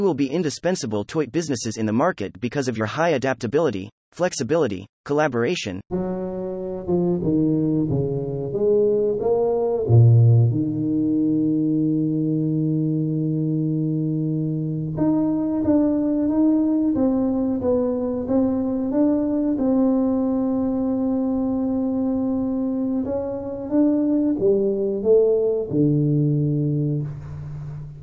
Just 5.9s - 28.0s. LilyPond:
\new Staff \with { instrumentName = "tuba" } { \time 4/4 \tempo 4 = 91 fis4. f8 dis4 cis4 | gis4 ais4 ais,4 dis4~ | dis1~ | dis4.~ dis16 dis'4 d'4 dis'16~ |
dis'8. c'4 b4 c'4 d'16~ | d'8. c'2.~ c'16~ | c'2 cis'4 d'4 | g4 a4 d2 | }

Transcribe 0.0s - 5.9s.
will be indispensable to businesses in the market because of your high adaptability, flexibility, collaboration,